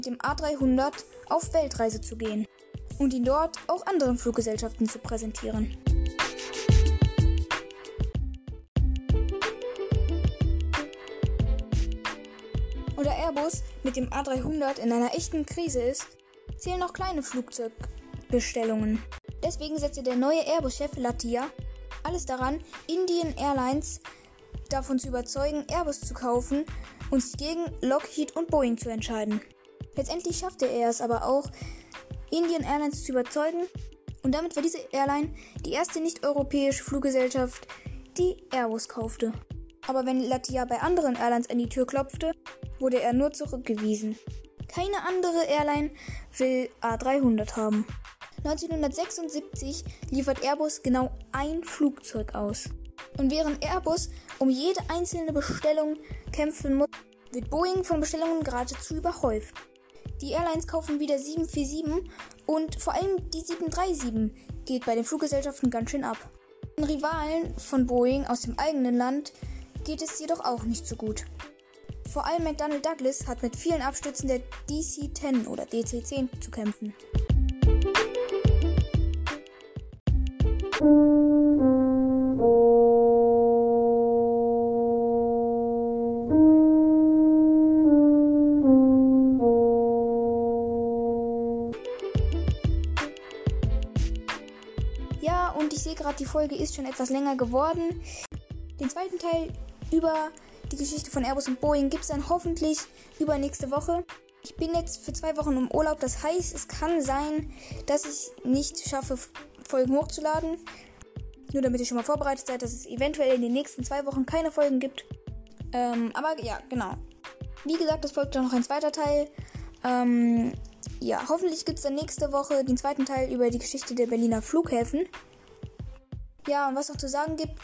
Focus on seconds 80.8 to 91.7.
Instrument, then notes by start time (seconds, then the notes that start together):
tuba
80.80 D4
81.58 C4
82.39 A#3
86.30 D#4
87.83 D4
88.61 C4
89.39 A#3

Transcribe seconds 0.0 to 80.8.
dem A300 auf Weltreise zu gehen und ihn dort auch anderen Fluggesellschaften zu präsentieren. Und da Airbus mit dem A300 in einer echten Krise ist, zählen auch kleine Flugzeugbestellungen. Deswegen setzte der neue Airbus-Chef Latia alles daran, Indian Airlines davon zu überzeugen, Airbus zu kaufen und sich gegen Lockheed und Boeing zu entscheiden. Letztendlich schaffte er es aber auch, Indian Airlines zu überzeugen und damit war diese Airline die erste nicht-europäische Fluggesellschaft, die Airbus kaufte. Aber wenn Latia bei anderen Airlines an die Tür klopfte, wurde er nur zurückgewiesen. Keine andere Airline will A300 haben. 1976 liefert Airbus genau ein Flugzeug aus. Und während Airbus um jede einzelne Bestellung kämpfen muss, wird Boeing von Bestellungen geradezu überhäuft. Die Airlines kaufen wieder 747 und vor allem die 737 geht bei den Fluggesellschaften ganz schön ab. Den Rivalen von Boeing aus dem eigenen Land geht es jedoch auch nicht so gut. Vor allem McDonnell Douglas hat mit vielen Abstürzen der DC-10 oder DC-10 zu kämpfen.